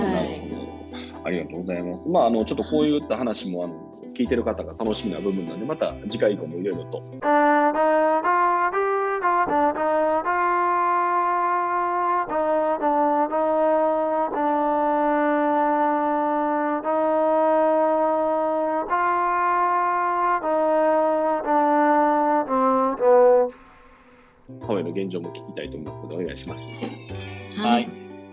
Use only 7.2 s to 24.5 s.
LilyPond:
\new Staff \with { instrumentName = "trombone" } { \time 4/4 \tempo 4 = 118 d'4 dis'4 f'4 g'4 | f'8 d'8 dis'4 f'2~ | f'2 dis'4 d'4 | dis'2 d'2~ |
d'2. dis'4~ | dis'2. f'4~ | f'2 dis'2 | d'2 c'4 b4 | }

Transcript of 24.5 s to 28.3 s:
ハワイの現状も聞きたいと思いますので、お願いします。はい。